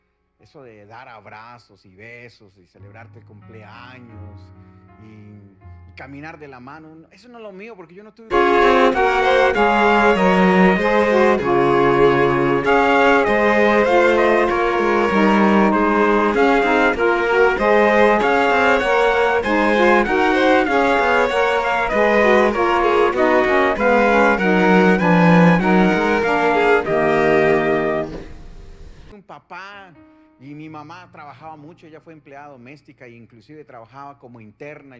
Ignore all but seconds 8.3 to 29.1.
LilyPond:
<<
  \new Staff \with { instrumentName = "trumpet" } { \time 4/4 \tempo 4 = 97 cis''4 fis''4 f''4 dis''4~ | dis''4 cis''2 f''4 | dis''4 f''8 dis''8 cis''2 | c''4 f''4 ais'4 dis''4 |
f''4 fis''4 gis''4 fis''4 | f''4 fis''8 f''8 dis''4 cis''4 | dis''4 f''4 fis''4 gis''4 | fis''4 f''4 dis''2 | }
  \new Staff \with { instrumentName = "violin" } { \time 4/4 gis'4 ais'8 c''8 cis''2 | c''4 gis'2 cis''4 | c''2 ais'2 | gis'2 ais'4 c''4 |
cis''2 c''4 ais'8 c''8 | cis''2 b'4 ais'8 gis'8 | fis'4 b'4 ais'4 b'4 | ais'4. gis'8 g'2 | }
  \new Staff \with { instrumentName = "saxophone" } { \time 4/4 f'4 fis'4 gis'4 ais'4 | gis'8 fis'8 f'2 gis'4~ | gis'4 f'2 dis'4~ | dis'4 cis'8 dis'8 f'8 fis'8 gis'4~ |
gis'4 ais'4 dis'8 f'8 fis'4 | gis'4 ais'4 gis'8 fis'8 f'4 | dis'8 cis'8 b8 cis'8 dis'4 d'4 | dis'4 d'4 ais2 | }
  \new Staff \with { instrumentName = "cello" } { \time 4/4 cis'8 c'8 ais4 gis4 fis4 | gis4 cis2 cis'4 | gis4 a4 ais8 gis8 g4 | gis4 cis'8 c'8 ais4 gis4 |
cis'8 c'8 ais4 gis4 dis'4 | cis'8 b8 ais4 gis4 ais4 | b8 ais8 gis4 fis4 f4 | fis8 gis8 ais4 dis2 | }
>>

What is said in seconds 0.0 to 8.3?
Eso de dar abrazos y besos y celebrarte el cumpleaños y, y caminar de la mano, eso no es lo mío porque yo no tuve